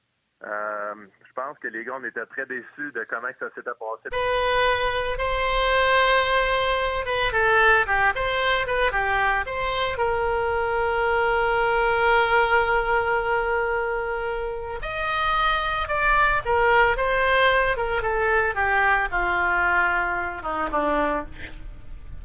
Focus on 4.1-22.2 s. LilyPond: \new Staff \with { instrumentName = "oboe" } { \time 4/4 \tempo 4 = 112 b'2 c''2~ | c''4. b'8 a'4 g'8 c''8~ | c''8 b'8 g'4 c''4 ais'4~ | ais'1~ |
ais'1 | dis''2 d''4 ais'4 | c''4. ais'8 a'4 g'4 | f'2~ f'8 dis'8 d'4 | }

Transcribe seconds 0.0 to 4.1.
Euh, je pense que les gars, on était très déçus de comment ça s'était passé